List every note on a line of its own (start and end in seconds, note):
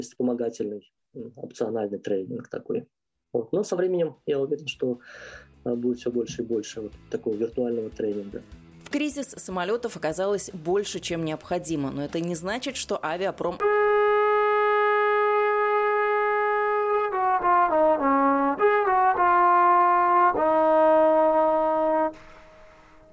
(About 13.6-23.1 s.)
13.60 17.11 G#4
17.11 17.41 F#4
17.42 17.69 F4
17.69 17.99 D#4
17.99 18.57 C#4
18.59 18.86 G#4
18.86 19.15 F#4
19.16 20.34 F4
20.36 22.13 D#4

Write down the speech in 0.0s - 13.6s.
вспомогательный опциональный тренинг такой. Вот. Но со временем я уверен, что а, будет все больше и больше вот такого виртуального тренинга. В кризис самолетов оказалось больше, чем необходимо, но это не значит, что авиапром